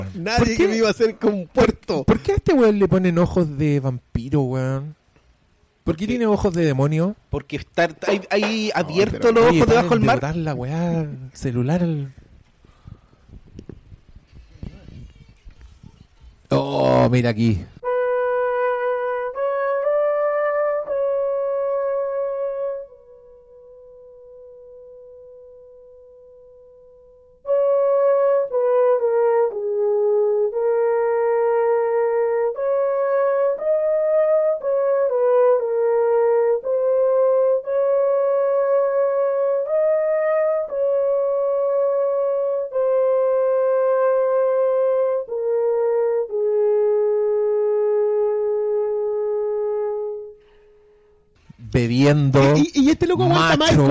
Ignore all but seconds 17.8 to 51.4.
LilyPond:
\new Staff \with { instrumentName = "horn" } { \time 4/4 \tempo 4 = 59 b'4. cis''8 d''4 cis''4~ | cis''4 b'2.~ | b'4. cis''4 b'8 ais'8 gis'8~ | gis'8 ais'2 cis''4 dis''8~ |
dis''8 cis''8 b'8 ais'4 c''4 cis''8~ | cis''4. dis''4 cis''4.~ | cis''8 c''2~ c''8 ais'4 | gis'1 | }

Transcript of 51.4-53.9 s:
Bebiendo. Y, y este loco aguanta más el macho.